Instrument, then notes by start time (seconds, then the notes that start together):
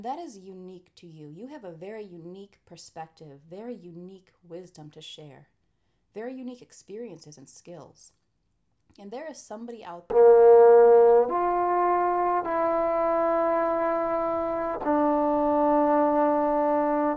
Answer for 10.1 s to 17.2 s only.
trombone
10.10 A#3
11.28 F4
12.44 E4
14.84 D4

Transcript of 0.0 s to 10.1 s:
that is unique to you. You have a very unique perspective, very unique wisdom to share, very unique experiences and skills. And there is somebody out